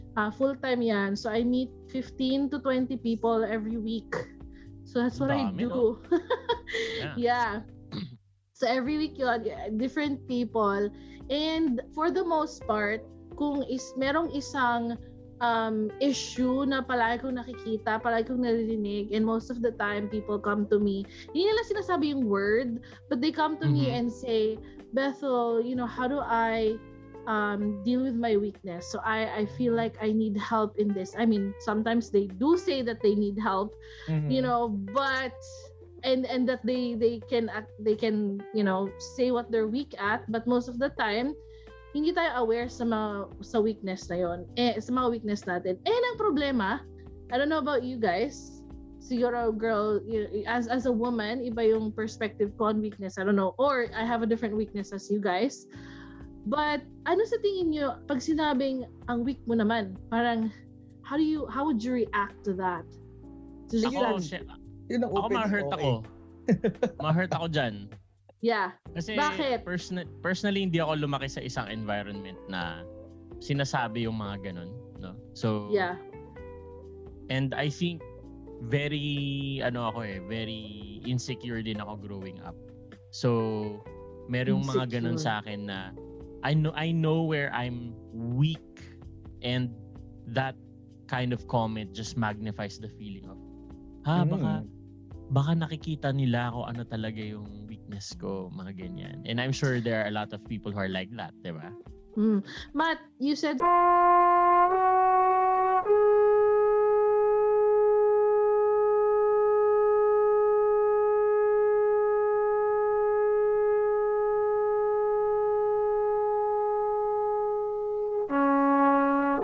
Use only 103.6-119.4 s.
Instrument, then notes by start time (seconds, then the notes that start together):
trombone
103.60 F4
104.70 F#4
105.85 G#4
118.28 C#4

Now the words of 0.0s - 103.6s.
Uh, full-time yan. So I meet 15 to 20 people every week. So that's what I Dami, do. no? Yeah. Yeah. So every week yun, different people. And for the most part, kung is merong isang um, issue na palagi kong nakikita, palagi kong naririnig, and most of the time, people come to me. Hindi nila sinasabi yung word, but they come to me Mhm. and say, Bethel, you know, how do I um, deal with my weakness? So I, I feel like I need help in this. I mean, sometimes they do say that they need help, Mm-hmm. you know but and and that they they can act they can you know say what they're weak at but most of the time hindi tayo aware sa mga sa weakness na yon eh sa mga weakness natin. Eh ang problema I don't know about you guys. Siguro girl as as a woman iba yung perspective ko on weakness. I don't know. Or I have a different weakness as you guys. But ano sa tingin nyo pag sinabing ang weak mo naman parang how do you how would you react to that? To Ako, si- Yun ang ako ma-hurt ako. ma-hurt ako dyan. Yeah Kasi Bakit? person- personally, hindi ako lumaki sa isang environment na sinasabi yung mga ganun. No? So, yeah And I think very ano ako eh, very insecure din ako growing up. So, merong mga Insecure. ganun sa akin na I know I know where I'm weak and that kind of comment just magnifies the feeling of ha Mm. baka baka nakikita nila ako ano talaga yung weakness ko, mga ganyan. And I'm sure there are a lot of people who are like that, 'di ba? Mm. Matt, you said